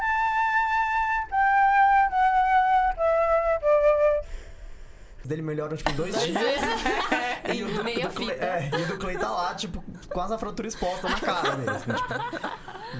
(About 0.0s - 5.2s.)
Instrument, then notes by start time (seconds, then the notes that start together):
flute
0.00 A5
1.31 G5
2.09 F#5
2.97 E5
3.61 D5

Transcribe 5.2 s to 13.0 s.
dele melhoram, tipo, em dois dias. E o do, Meia do Clay, fita. é, e o do Clay tá lá, tipo, quase a fratura exposta na cara mesmo. tipo.